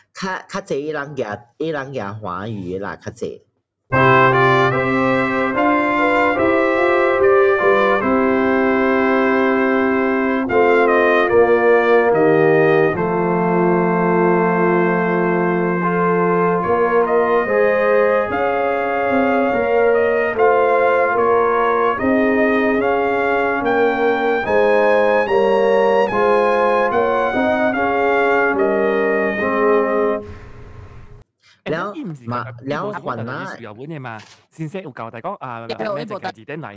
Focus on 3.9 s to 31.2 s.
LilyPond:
<<
  \new Staff \with { instrumentName = "trumpet" } { \time 4/4 \tempo 4 = 73 c''8 d''8 e''4 f''4 e''4 | d''4 c''2. | f''8 dis''8 d''4 dis''4 c''4~ | c''2.~ c''8 cis''8 |
dis''4. f''2 dis''8 | f''4 cis''4 dis''4 f''4 | g''4 gis''4 ais''4 gis''4 | fis''4 f''4 dis''2 | }
  \new Staff \with { instrumentName = "horn" } { \time 4/4 g'4 c''4. b'8 c''4~ | c''8 b'8 g'2. | f'2 g'4 f'4~ | f'2~ f'8 a'4 ais'8~ |
ais'8 c''4 cis''2~ cis''8 | c''4 ais'4 gis'2 | ais'4 c''4 cis''4 c''4 | cis''8 dis''8 gis'4 ais'4 gis'4 | }
  \new Staff \with { instrumentName = "trombone" } { \time 4/4 e'8 f'8 g'4 f'4 g'4~ | g'8 f'8 e'2. | c'4 ais2 a4~ | a2~ a8 f'4.~ |
f'8 gis'2~ gis'8 ais'4 | f'2 dis'4 cis'4~ | cis'4 dis'4 ais4 f'4~ | f'8 dis'8 cis'2 c'4 | }
  \new Staff \with { instrumentName = "tuba" } { \time 4/4 c4 c'4 d'4 e'8 f'8 | g'8 g8 c'2. | a4 ais4 dis4 f4~ | f2.~ f8 ais8~ |
ais8 gis4 cis'4 c'8 ais4 | a4 ais4 c'4 cis'4 | ais4 gis4 g4 gis4 | ais8 c'8 cis'4 g4 gis4 | }
>>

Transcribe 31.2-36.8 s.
แล้วมาแล้วขวัญนะ 有本嘢嘛，先生有教大家啊，咩只字典嚟？